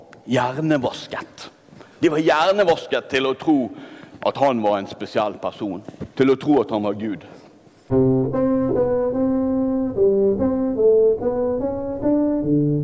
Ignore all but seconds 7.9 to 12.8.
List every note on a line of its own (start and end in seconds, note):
7.90 8.29 C3
8.32 8.73 C4
8.74 9.13 B3
9.13 9.95 C4
9.95 10.37 G3
10.39 10.76 C4
10.76 11.17 A3
11.20 11.59 B3
11.59 12.00 C#4
12.02 12.42 D4
12.42 12.83 D3